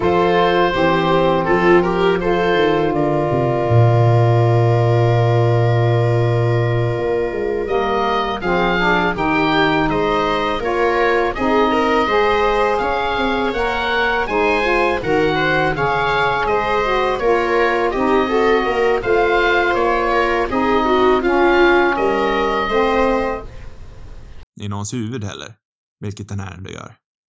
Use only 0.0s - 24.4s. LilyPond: <<
  \new Staff \with { instrumentName = "oboe" } { \time 4/4 \tempo 4 = 82 c''2 a'8 ais'8 c''4 | d''1~ | d''2~ d''8 dis''4 f''8~ | f''8 g''4 dis''4 cis''4 dis''8~ |
dis''4. f''4 fis''4 gis''8~ | gis''8 fis''4 f''4 dis''4 cis''8~ | cis''8 dis''4. f''4 cis''4 | dis''4 f''4 dis''2 | }
  \new Staff \with { instrumentName = "viola" } { \time 4/4 a'4 g'4 f'8 g'8 a'4 | ais'1~ | ais'2.~ ais'8 gis'8~ | gis'8 g'4 c''4 ais'4 gis'8 |
ais'8 c''4 cis''2 c''8~ | c''8 ais'8 c''8 cis''4 c''4 ais'8~ | ais'8 g'8 a'8 ais'8 c''4. ais'8 | gis'8 fis'8 f'4 ais'4 c''4 | }
  \new Staff \with { instrumentName = "saxophone" } { \time 4/4 f'4 c'2 f'4~ | f'1~ | f'2~ f'8 ais4 c'8 | d'8 dis'2 f'4 dis'8~ |
dis'8 gis'2 ais'4 dis'8 | f'8 fis'4 gis'4. fis'8 f'8~ | f'8 dis'8 fis'4 f'2 | dis'4 cis'2 c'4 | }
  \new Staff \with { instrumentName = "tuba" } { \time 4/4 f4 e4 f4. dis8 | d8 c8 ais,2.~ | ais,4. ais8 gis8 g4 f8~ | f8 dis4 gis4 ais4 c'8~ |
c'8 gis4 cis'8 c'8 ais4 gis8~ | gis8 dis4 cis4 gis4 ais8~ | ais8 c'4 ais8 a4 ais4 | c'4 cis'4 g4 a4 | }
>>